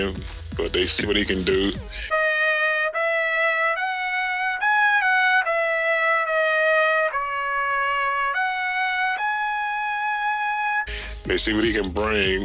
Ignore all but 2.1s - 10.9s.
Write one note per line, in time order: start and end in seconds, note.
2.10 2.93 D#5
2.93 3.76 E5
3.76 4.59 F#5
4.60 5.01 G#5
5.01 5.43 F#5
5.45 6.26 E5
6.26 7.09 D#5
7.12 8.33 C#5
8.33 9.17 F#5
9.17 10.84 G#5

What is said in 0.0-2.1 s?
him, but they see what he can do.